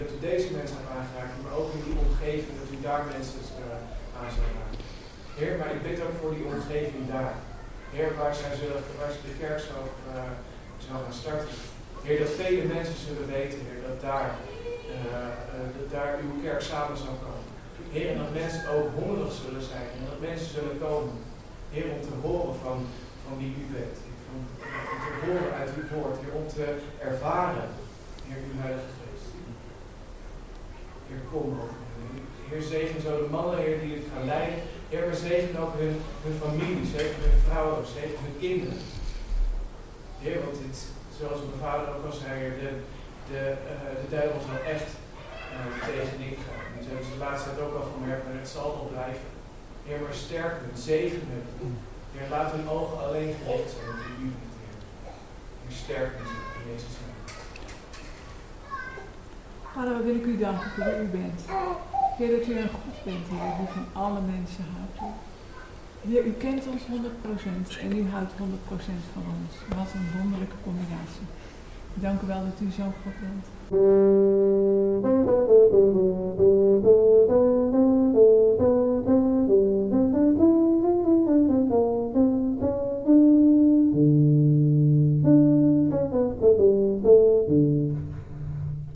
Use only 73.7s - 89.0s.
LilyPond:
\new Staff \with { instrumentName = "tuba" } { \time 4/4 \tempo 4 = 135 g2. c'8 b8 | a8 g8 fis4 g4 a4 | b4 c'4 a4 b4 | c'4 g4 c'8 d'8 e'4 |
f'8 e'8 d'8 c'8 ais4 c'4 | cis'4 d'2 d4~ | d2 d'4. cis'8 | b8 a8 g4 a4 d4 | }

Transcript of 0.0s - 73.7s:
Dat u deze mensen kan aanraken, maar ook in die omgeving, dat u daar mensen uh, aan zal raken. Heer, maar ik bid ook voor die omgeving daar. Heer, waar, zij zullen, waar ze de kerk uh, zal gaan starten. Heer, dat vele mensen zullen weten, Heer, dat daar, dat daar uw kerk samen zal komen. Heer, en dat mensen ook hongerig zullen zijn. En dat mensen zullen komen. Heer, om te horen van, van wie u bent. Om, te horen uit uw woord. Heer, om te ervaren, Heer, uw Heilige Geest. Heer, kom ook. Heer, zegen zo de mannen, Heer, die het gaan leiden. Heer, maar zegen ook hun, hun familie, zegen hun vrouwen, zegen hun kinderen. Heer, want dit, zoals mijn vader ook al zei, de, de, uh, de duivel zal echt uh, tegenin gaan. Dat hebben ze de laatste tijd ook al gemerkt, maar het zal wel blijven. Heer, maar sterk hun, zegen. Heer, laat hun ogen alleen gericht zijn op u, Heer. Heer, sterk hun in Jezus' naam. Vader, wil ik u danken voor wie u bent. Heer, dat u een God bent, Heer, die van alle mensen houdt. Heer, u kent ons 100% en u houdt 100% van ons. Wat een wonderlijke combinatie. Dank u wel dat u zo'n God bent.